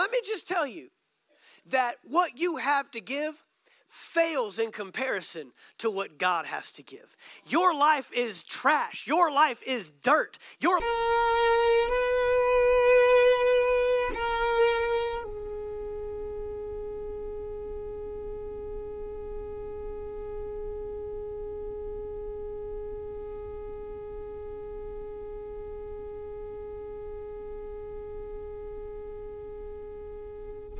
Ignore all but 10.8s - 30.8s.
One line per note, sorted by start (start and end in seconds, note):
10.80 11.89 A#4
11.89 14.11 B4
14.14 15.23 A#4
15.23 30.79 G#4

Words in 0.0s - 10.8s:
let me just tell you that what you have to give fails in comparison to what God has to give. Your life is trash. Your life is dirt. Your